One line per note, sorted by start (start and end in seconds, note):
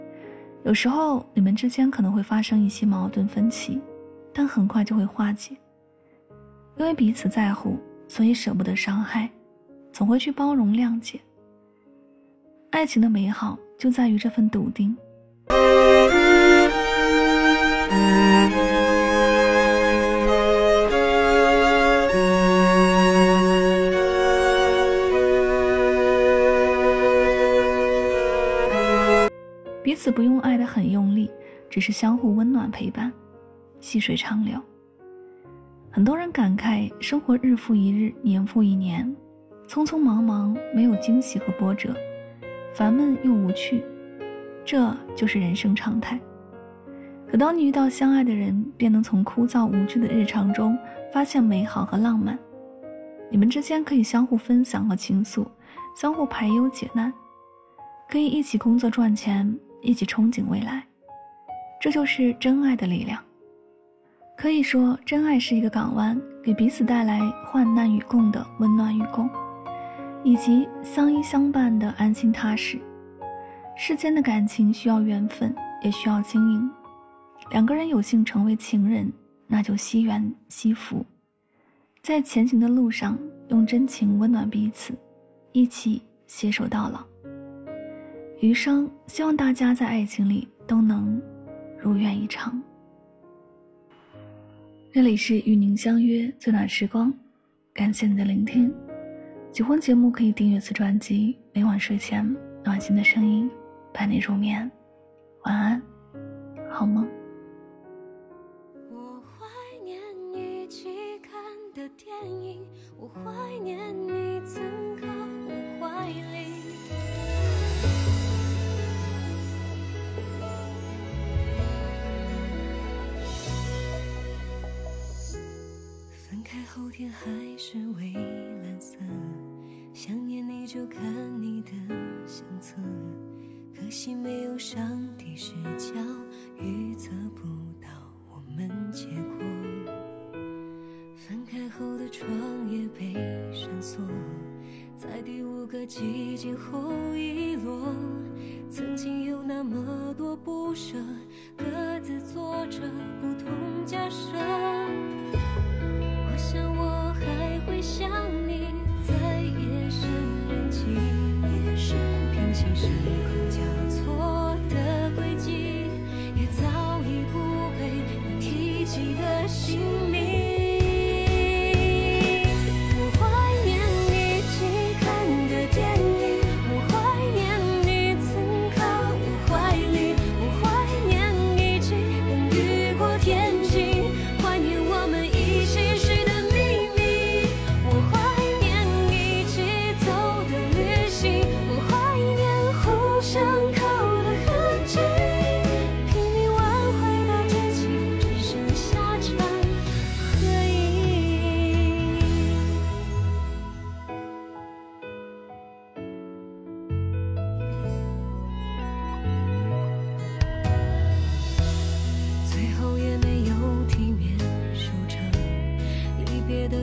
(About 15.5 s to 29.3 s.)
15.50 16.11 C4
15.50 16.09 G4
15.50 16.11 C5
15.50 16.07 D#5
16.07 16.71 D4
16.07 16.69 F4
16.07 18.52 A#4
16.07 16.67 F5
16.69 20.28 D#4
16.69 17.90 D#4
16.69 17.89 G5
17.89 18.48 G3
17.89 18.49 A#5
18.48 20.88 G#3
18.48 20.91 C5
18.48 20.26 G#5
20.26 22.08 G#4
20.26 20.86 D#5
20.89 22.09 C#4
20.89 25.10 C#5
20.89 22.08 F5
22.08 23.92 F#3
22.08 28.69 F#4
22.08 23.88 A#5
23.92 25.11 A#3
23.92 25.11 F#5
25.10 28.10 B3
25.10 29.28 B4
25.10 28.70 D#5
28.10 28.70 A#3
28.69 29.28 G#3
28.69 29.28 G#4
28.69 29.28 E5